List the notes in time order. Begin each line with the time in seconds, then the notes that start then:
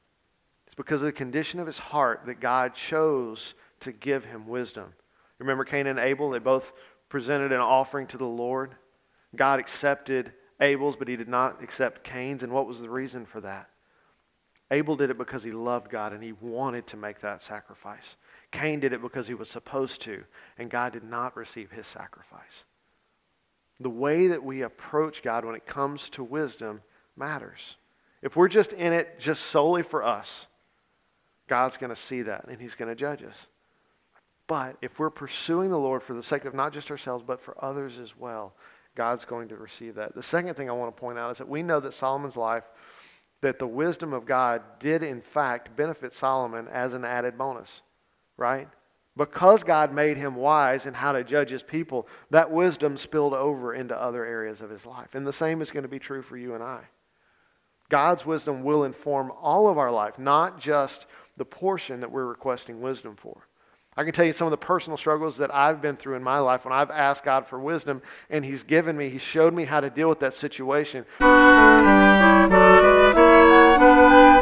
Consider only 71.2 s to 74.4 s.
71.20 B3 D4 F#4 B4
71.55 A3
71.82 G3 G4
72.17 E4 C#5
72.48 F#3 F#4 A4 D5
72.81 G#3 B4
73.12 A#3 E4 C#5 E5
73.48 F#5
73.74 B3 D4 B4
74.08 G5